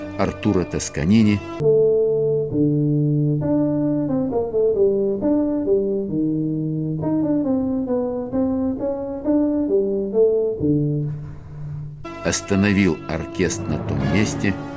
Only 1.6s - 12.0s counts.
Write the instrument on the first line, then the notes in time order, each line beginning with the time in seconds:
tuba
1.60 A3
2.51 D3
3.41 D4
4.08 C4
4.31 A#3
4.51 A3
4.74 G3
5.21 D4
5.65 G3
6.08 D#3
7.01 D#4
7.22 D4
7.44 C4
7.86 B3
8.32 C4
8.78 C#4
9.24 D4
9.68 G3
10.12 A3
10.59 D3